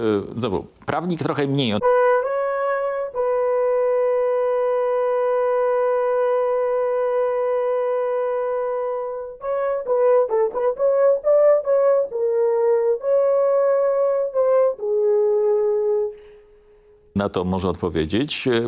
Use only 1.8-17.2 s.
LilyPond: \new Staff \with { instrumentName = "horn" } { \time 4/4 \tempo 4 = 134 b'4 cis''2 b'4~ | b'1~ | b'1~ | b'1~ |
b'4 cis''4 b'4 a'8 b'8 | cis''4 d''4 cis''4 ais'4~ | ais'4 cis''2. | c''4 gis'2. | }